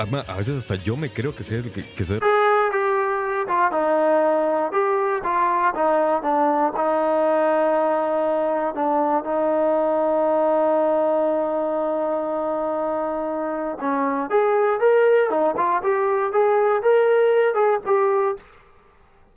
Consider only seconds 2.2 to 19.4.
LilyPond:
\new Staff \with { instrumentName = "trombone" } { \time 4/4 \tempo 4 = 119 gis'4 g'4. f'8 dis'4~ | dis'4 g'4 f'4 dis'4 | d'4 dis'2.~ | dis'4 d'4 dis'2~ |
dis'1~ | dis'2. cis'4 | gis'4 ais'4 dis'8 f'8 g'4 | gis'4 ais'4. gis'8 g'4 | }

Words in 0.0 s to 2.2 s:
a veces hasta yo me creo que sé, que, que sé de